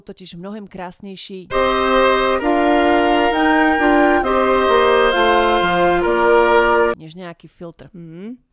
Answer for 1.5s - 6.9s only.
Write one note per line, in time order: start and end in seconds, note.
1.50 2.40 C4
1.50 2.42 G4
1.50 2.38 C5
1.50 2.42 D#5
2.38 3.31 D4
2.38 3.33 F4
2.38 4.20 A#4
2.38 3.33 F5
3.31 3.76 D#4
3.31 3.79 D#4
3.31 4.23 G5
3.78 4.21 D4
3.78 4.24 F4
4.21 4.67 C4
4.21 5.12 G4
4.21 6.01 C5
4.21 5.11 D#5
4.68 5.13 A#3
5.11 5.60 A3
5.11 6.94 F4
5.11 6.02 F5
5.61 6.04 F3
6.01 6.94 A#3
6.01 6.92 A#4
6.01 6.94 D5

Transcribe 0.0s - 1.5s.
totiž mnohem krásnější